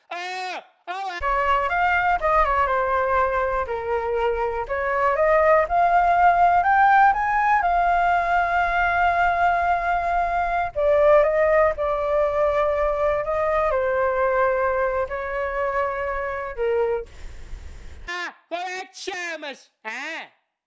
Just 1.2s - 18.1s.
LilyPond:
\new Staff \with { instrumentName = "flute" } { \time 4/4 \tempo 4 = 121 cis''4 f''4 dis''8 cis''8 c''4~ | c''4 ais'2 cis''4 | dis''4 f''2 g''4 | gis''4 f''2.~ |
f''2.~ f''16 d''8.~ | d''16 dis''4 d''2~ d''8.~ | d''16 dis''4 c''2~ c''8. | cis''2. ais'4 | }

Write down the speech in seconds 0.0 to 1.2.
Ah!